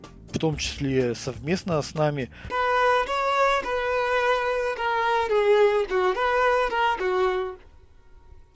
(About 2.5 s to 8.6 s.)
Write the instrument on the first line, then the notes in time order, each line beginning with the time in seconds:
violin
2.50 B4
3.06 C#5
3.63 B4
4.76 A#4
5.29 G#4
5.89 F#4
6.14 B4
6.70 A#4
6.99 F#4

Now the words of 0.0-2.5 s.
в том числе совместно с нами,